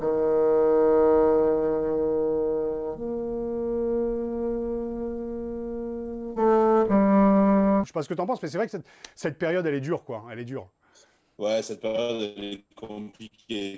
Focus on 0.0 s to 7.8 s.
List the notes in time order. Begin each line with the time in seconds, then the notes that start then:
0.00 D#3
2.96 A#3
6.35 A3
6.88 G3